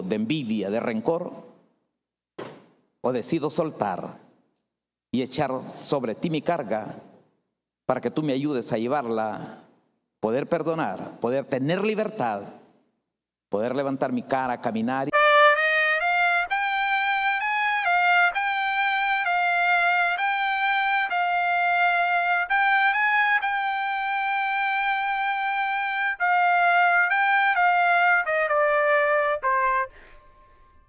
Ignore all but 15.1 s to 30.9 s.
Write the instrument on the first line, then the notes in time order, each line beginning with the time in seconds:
trumpet
15.12 D5
15.55 D#5
16.00 F5
16.50 G5
17.40 G#5
17.85 F5
18.34 G5
19.25 F5
20.17 G5
21.10 F5
22.49 G5
22.93 G#5
23.41 G5
26.19 F5
27.09 G5
27.55 F5
28.25 D#5
28.48 D5
29.43 C5